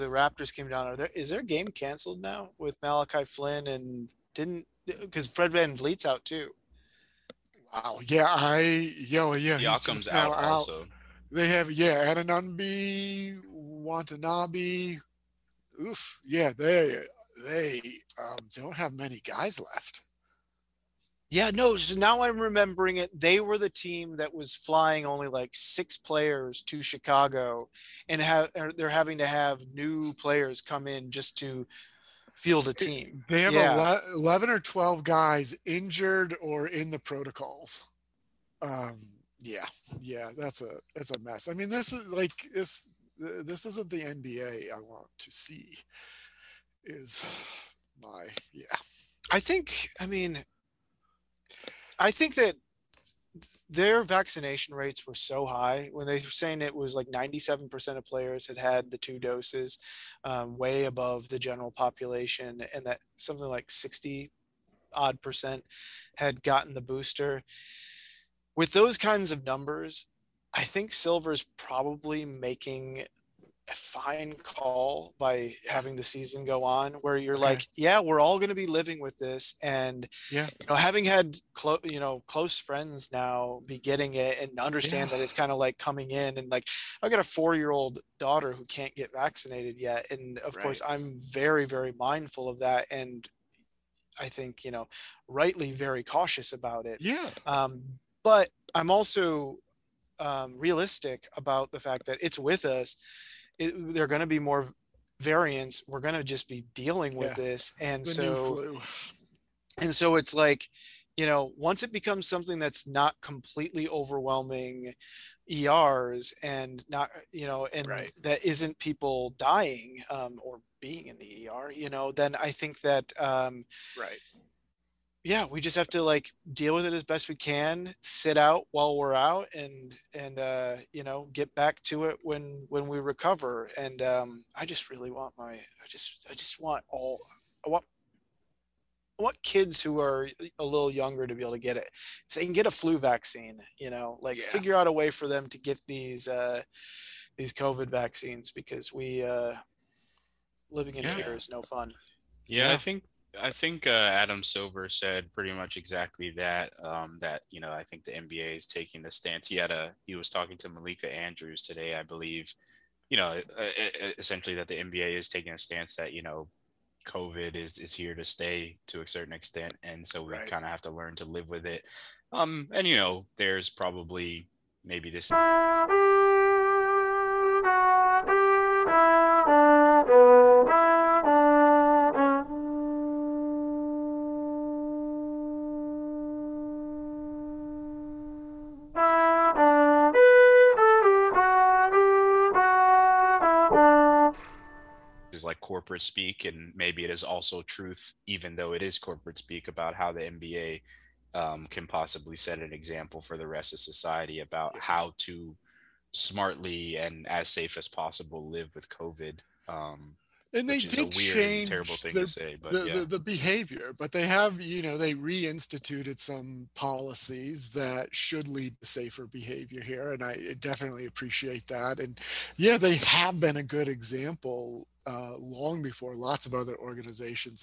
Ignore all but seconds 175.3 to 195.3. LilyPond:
\new Staff \with { instrumentName = "trombone" } { \time 4/4 \tempo 4 = 101 e'4 g'2. | fis'4 g'4 e'4 d'4 | b4 e'4 d'4. cis'8 | d'1~ |
d'1~ | d'2. e'4 | d'4 b'4 a'8 g'8 fis'4 | g'4 fis'4. e'8 d'4 | }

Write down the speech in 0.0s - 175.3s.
the Raptors came down. Are there is their game canceled now with Malachi Flynn and didn't because Fred VanVleet's out too? Wow. Yeah, I yeah yeah. Siakam's out, out also. They have yeah Anunoby, Watanabe. Oof. Yeah, they they um, don't have many guys left. Yeah, no. So now I'm remembering it. They were the team that was flying only like six players to Chicago, and have they're having to have new players come in just to field a team. They have yeah. 11 or 12 guys injured or in the protocols. Um, yeah, yeah, that's a that's a mess. I mean, this is like this this isn't the NBA I want to see. Is my yeah. I think. I mean, I think that their vaccination rates were so high when they were saying it was like 97% of players had had the two doses, um, way above the general population, and that something like 60 odd percent had gotten the booster. With those kinds of numbers, I think Silver's probably making a fine call by having the season go on where you're okay. like yeah we're all going to be living with this and yeah you know having had close you know close friends now be getting it and understand yeah. that it's kind of like coming in and like i've got a four year old daughter who can't get vaccinated yet and of right. course i'm very very mindful of that and i think you know rightly very cautious about it yeah um but i'm also um, realistic about the fact that it's with us it, there are going to be more variants we're going to just be dealing with yeah. this and the so and so it's like you know once it becomes something that's not completely overwhelming ers and not you know and right. that isn't people dying um, or being in the er you know then i think that um, right yeah, we just have to like deal with it as best we can, sit out while we're out, and and uh, you know get back to it when when we recover. And um, I just really want my, I just I just want all, I want I want kids who are a little younger to be able to get it. If they can get a flu vaccine, you know, like yeah. figure out a way for them to get these uh, these COVID vaccines because we uh, living in yeah. fear is no fun. Yeah, yeah, I think I think uh, Adam Silver said pretty much exactly that. Um, that you know, I think the NBA is taking the stance. He had a he was talking to Malika Andrews today, I believe. You know, essentially that the NBA is taking a stance that you know, COVID is is here to stay to a certain extent, and so we right. kind of have to learn to live with it. Um, and you know, there's probably maybe this